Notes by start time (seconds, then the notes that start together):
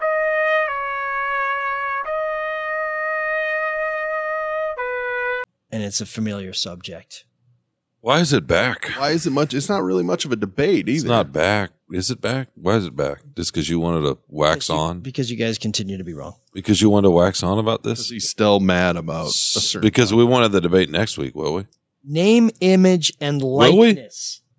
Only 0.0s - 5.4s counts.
0.00 D#5
0.68 C#5
2.05 D#5
4.77 B4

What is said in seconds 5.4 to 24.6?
and it's a familiar subject. Why is it back? Why is it much? It's not really much of a debate either. It's not back. Is it back? Why is it back? Just because you wanted to wax on? Because you guys continue to be wrong. Because you wanted to wax on about this? He's still mad about a certain. Because we wanted the debate next week, will we? Name, image, and Will we? likeness.